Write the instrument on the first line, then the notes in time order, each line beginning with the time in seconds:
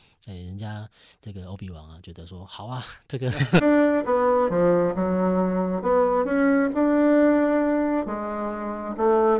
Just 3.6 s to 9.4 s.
bassoon
3.60 D4
4.05 B3
4.49 F3
4.95 F#3
5.82 B3
6.24 C#4
6.74 D4
8.06 G#3
8.97 A3